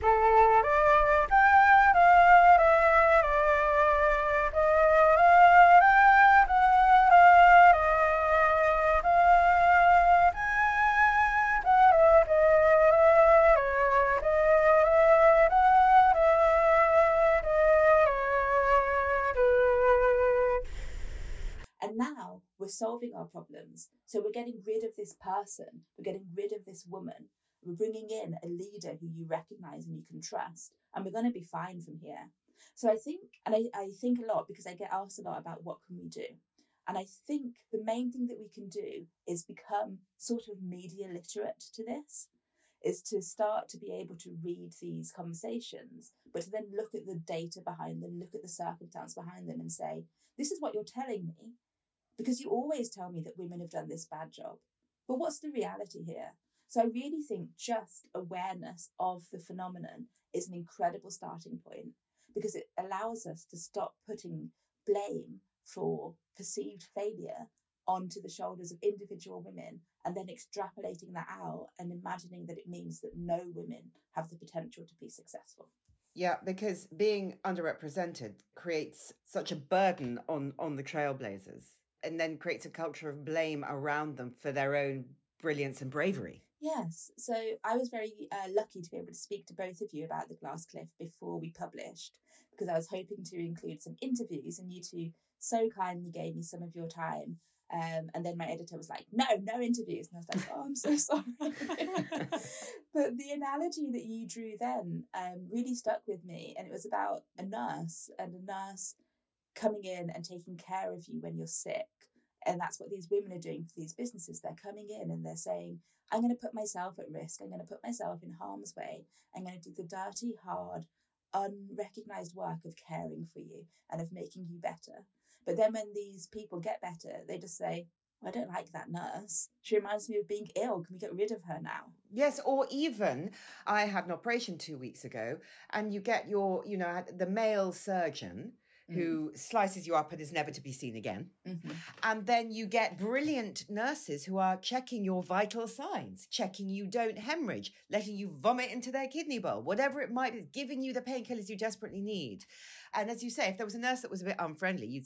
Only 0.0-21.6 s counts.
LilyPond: \new Staff \with { instrumentName = "flute" } { \time 4/4 \tempo 4 = 93 a'4 d''4 g''4 f''4 | e''4 d''2 dis''4 | f''4 g''4 fis''4 f''4 | dis''2 f''2 |
gis''2 fis''8 e''8 dis''4 | e''4 cis''4 dis''4 e''4 | fis''4 e''2 dis''4 | cis''2 b'2 | }